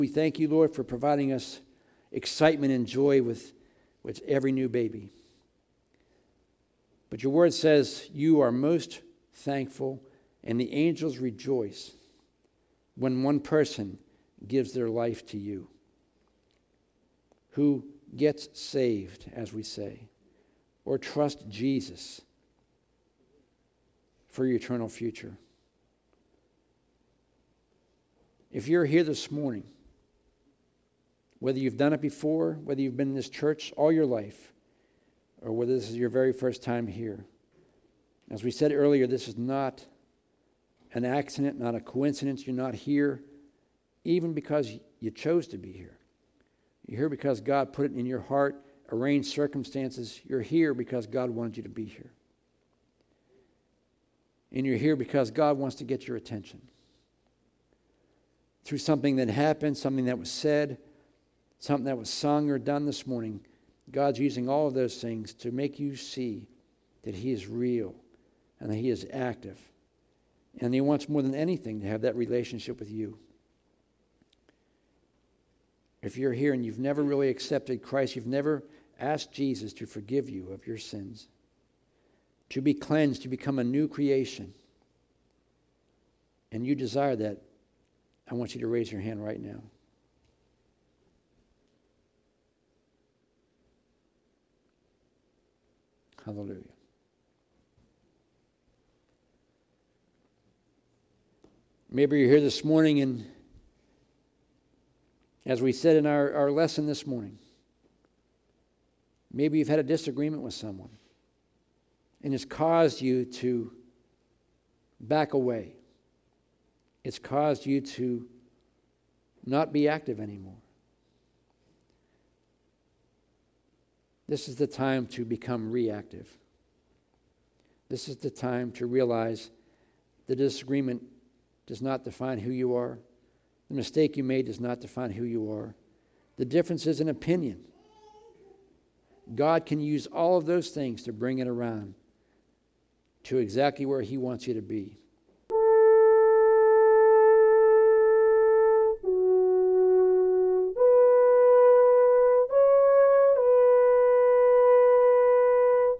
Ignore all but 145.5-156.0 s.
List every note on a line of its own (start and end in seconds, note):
145.50 148.98 A4
149.03 150.76 F#4
150.76 152.49 B4
152.49 153.36 C#5
153.36 155.97 B4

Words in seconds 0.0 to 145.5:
We thank you, Lord, for providing us excitement and joy with, with every new baby. But your word says you are most thankful, and the angels rejoice when one person gives their life to you, who gets saved, as we say, or trust Jesus for your eternal future. If you're here this morning, whether you've done it before, whether you've been in this church all your life, or whether this is your very first time here. As we said earlier, this is not an accident, not a coincidence. You're not here even because you chose to be here. You're here because God put it in your heart, arranged circumstances. You're here because God wanted you to be here. And you're here because God wants to get your attention. Through something that happened, something that was said, something that was sung or done this morning, God's using all of those things to make you see that He is real and that He is active. And He wants more than anything to have that relationship with you. If you're here and you've never really accepted Christ, you've never asked Jesus to forgive you of your sins, to be cleansed, to become a new creation, and you desire that, I want you to raise your hand right now. Hallelujah. Maybe you're here this morning, and as we said in our, our lesson this morning, maybe you've had a disagreement with someone, and it's caused you to back away. It's caused you to not be active anymore. This is the time to become reactive. This is the time to realize the disagreement does not define who you are. The mistake you made does not define who you are. The difference is an opinion. God can use all of those things to bring it around to exactly where He wants you to be